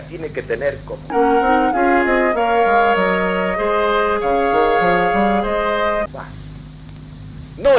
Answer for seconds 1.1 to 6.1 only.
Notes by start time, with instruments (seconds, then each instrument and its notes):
1.10 bassoon A#3, clarinet C#4, oboe A#4, flute F#5
1.40 bassoon C4, clarinet D#4
1.72 bassoon C#4, clarinet F4, oboe G#4, flute F5
2.05 bassoon C4, flute D#5
2.33 bassoon A#3, clarinet A#4, oboe C#5, flute F5
2.65 bassoon G#3
2.94 bassoon F#3, flute D#5
3.56 bassoon G#3, clarinet G#4, oboe C5
4.20 bassoon C#3, oboe C#5, flute F5
4.51 bassoon D#3
4.79 bassoon F3
5.13 bassoon G3
5.42 bassoon G#3, oboe C5, flute D#5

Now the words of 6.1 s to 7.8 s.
base, no